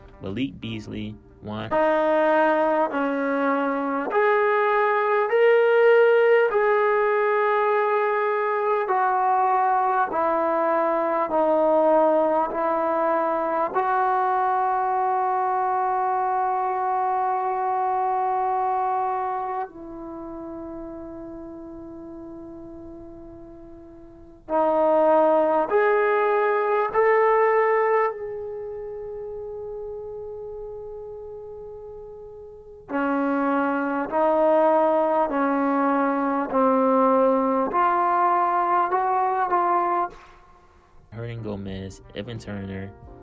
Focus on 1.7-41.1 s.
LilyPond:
\new Staff \with { instrumentName = "trombone" } { \time 4/4 \tempo 4 = 50 dis'4 cis'4 gis'4 ais'4 | gis'2 fis'4 e'4 | dis'4 e'4 fis'2~ | fis'2. e'4~ |
e'2. dis'4 | gis'4 a'4 gis'2~ | gis'2 cis'4 dis'4 | cis'4 c'4 f'4 fis'8 f'8 | }